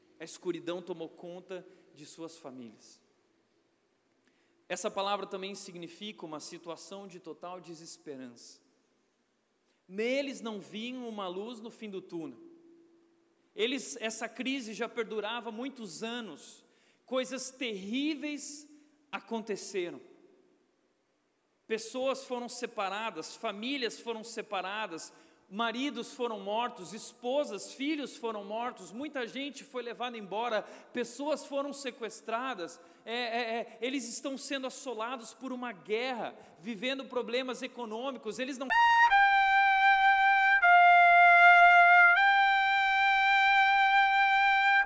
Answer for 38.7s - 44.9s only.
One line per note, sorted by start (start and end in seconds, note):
38.70 39.08 A#5
39.10 40.61 G5
40.61 42.15 F5
42.15 44.84 G5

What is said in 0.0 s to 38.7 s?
a escuridão tomou conta de suas famílias. Essa palavra também significa uma situação de total desesperança. Neles não vinha uma luz no fim do túnel. Eles, essa crise já perdurava muitos anos. Coisas terríveis aconteceram. Pessoas foram separadas, famílias foram separadas, maridos foram mortos, esposas, filhos foram mortos, muita gente foi levada embora, pessoas foram sequestradas, é, é, é, eles estão sendo assolados por uma guerra, vivendo problemas econômicos, eles não